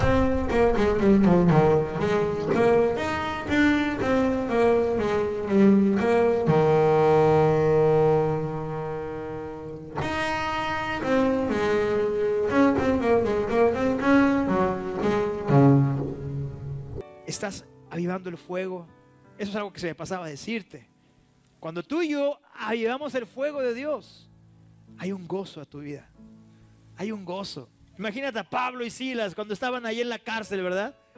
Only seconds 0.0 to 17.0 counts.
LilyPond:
\new Staff \with { instrumentName = "double bass" } { \time 4/4 \tempo 4 = 120 c'4 ais8 gis8 g8 f8 dis4 | gis4 ais4 dis'4 d'4 | c'4 ais4 gis4 g4 | ais4 dis2.~ |
dis1 | dis'2 c'4 gis4~ | gis4 cis'8 c'8 ais8 gis8 ais8 c'8 | cis'4 fis4 gis4 cis4 | }